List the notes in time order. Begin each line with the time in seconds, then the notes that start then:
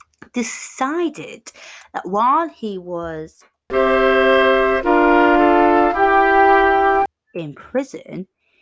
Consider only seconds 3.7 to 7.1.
3.70 C4 G4 C5 E5
4.82 D4 F4 A#4 F5
5.38 A4
5.92 E4 G4 G5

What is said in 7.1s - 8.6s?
in prison,